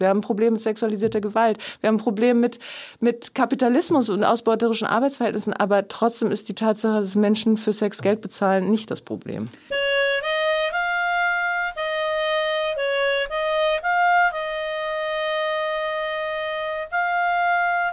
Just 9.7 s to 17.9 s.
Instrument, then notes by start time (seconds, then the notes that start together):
clarinet
9.70 C#5
10.22 D#5
10.71 F5
11.75 D#5
12.76 C#5
13.29 D#5
13.82 F5
14.31 D#5
16.91 F5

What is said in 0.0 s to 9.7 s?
wir haben ein Problem mit sexualisierter Gewalt, wir haben ein Problem mit, mit Kapitalismus und ausbeuterischen Arbeitsverhältnissen. Aber trotzdem ist die Tatsache, dass Menschen für Sex Geld bezahlen, nicht das Problem.